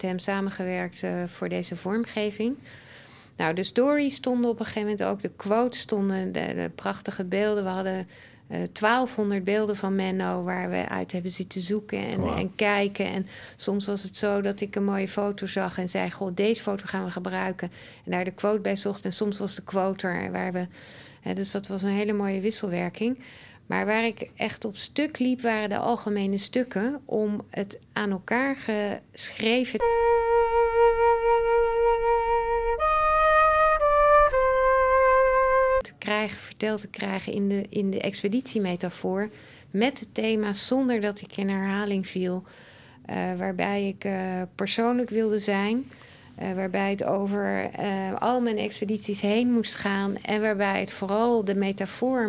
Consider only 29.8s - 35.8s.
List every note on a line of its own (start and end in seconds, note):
29.80 32.78 A#4
32.78 33.79 D#5
33.79 34.29 D5
34.31 35.81 C5